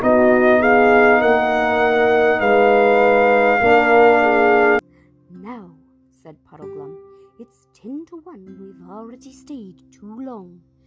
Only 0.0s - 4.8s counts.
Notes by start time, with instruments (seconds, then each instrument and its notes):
0.00 tuba B3, trombone D#4, horn F#4, trumpet D#5
0.59 horn G#4, trumpet F5
1.20 tuba A#3, horn A#4, trumpet F#5
2.39 tuba G#3, horn B4, trumpet F5
3.60 tuba A#3, trombone D4, horn A#4
4.21 horn G#4